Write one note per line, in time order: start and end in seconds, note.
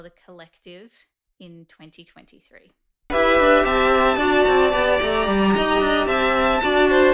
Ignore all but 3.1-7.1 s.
3.10 3.39 E4
3.10 4.19 G4
3.10 3.64 B4
3.10 3.65 E5
3.39 3.64 D4
3.64 4.17 C4
3.64 4.17 E5
3.64 5.00 A5
4.17 4.44 D4
4.17 4.71 F#4
4.17 5.52 D5
4.48 4.72 C4
4.71 4.99 B3
4.71 6.60 G4
5.02 5.27 A3
5.02 6.06 A#5
5.27 5.54 G3
5.55 5.80 D#4
5.55 6.07 D#5
5.80 6.06 D4
6.06 6.60 C4
6.06 6.61 E5
6.06 7.14 A5
6.61 7.14 D4
6.61 7.14 F#4
6.61 6.90 D5
6.90 7.14 C5